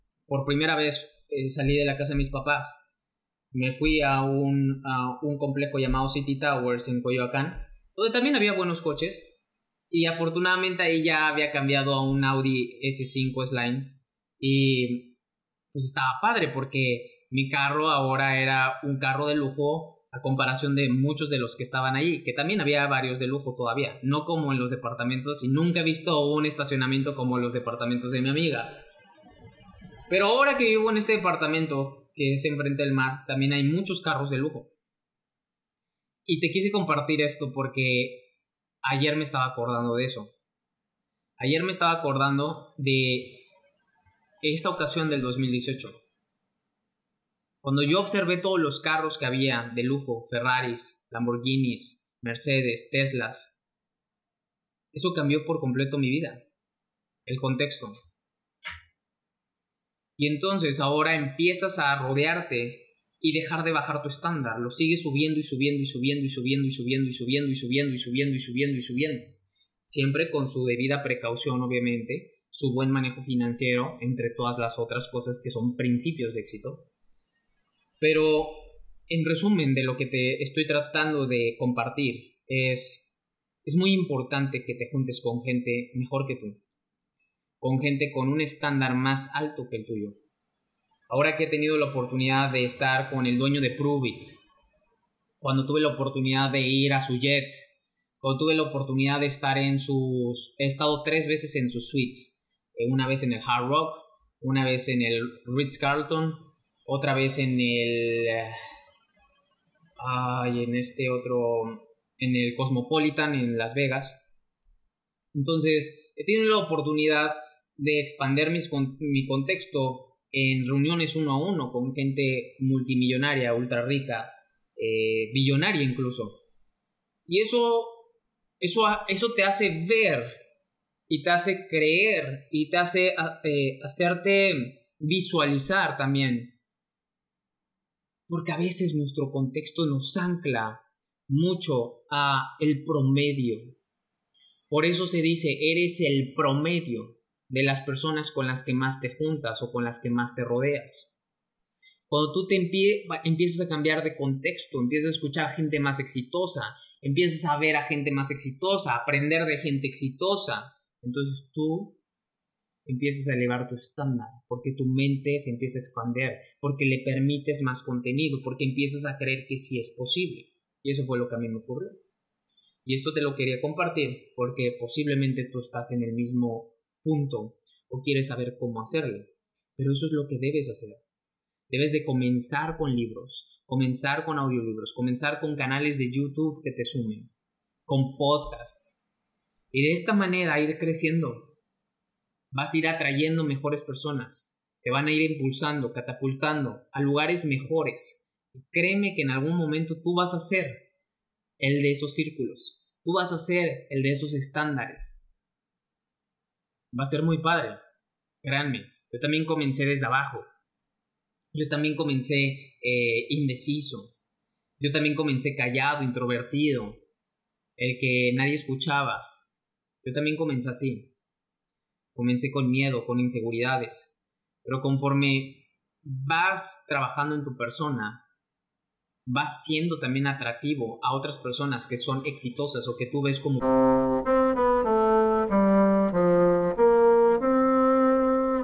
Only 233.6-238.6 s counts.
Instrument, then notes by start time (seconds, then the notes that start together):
bassoon
233.60 C3
234.24 C4
234.55 B3
234.83 A3
235.49 G3
236.11 F3
236.76 A#3
237.39 C4